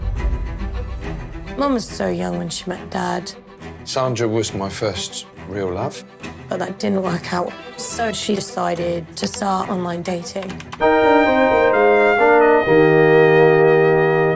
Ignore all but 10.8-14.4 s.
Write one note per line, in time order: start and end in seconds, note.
10.80 12.17 D#4
10.80 11.03 D#4
10.80 11.25 A#4
10.80 11.72 G5
11.03 11.26 D4
11.25 11.49 C4
11.25 12.17 C5
11.50 11.73 A#3
11.72 12.18 G#3
11.72 12.40 F5
12.18 12.64 A#3
12.18 12.65 D4
12.18 12.64 A#4
12.40 14.35 D#5
12.64 14.35 D#3
12.64 14.35 A#3
12.64 14.35 G4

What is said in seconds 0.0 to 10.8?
Mum was so young when she met Dad, Sandra was my first real love. but that didn't work out. So she decided to start online dating.